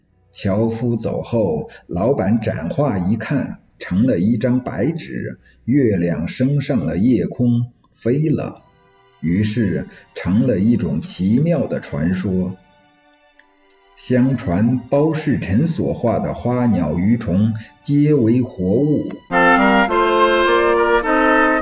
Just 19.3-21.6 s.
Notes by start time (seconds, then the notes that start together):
19.30 F3 C4 A4 F5
19.56 G3 A#4
19.87 A3 F4 C5
20.45 A#3 D5
20.76 A#4
21.02 C4 D#4 A4 D#5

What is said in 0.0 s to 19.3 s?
樵夫走后，老板展画一看，成了一张白纸，月亮升上了夜空，飞了。于是成了一种奇妙的传说。相传包世臣所画的花鸟鱼虫皆为活物，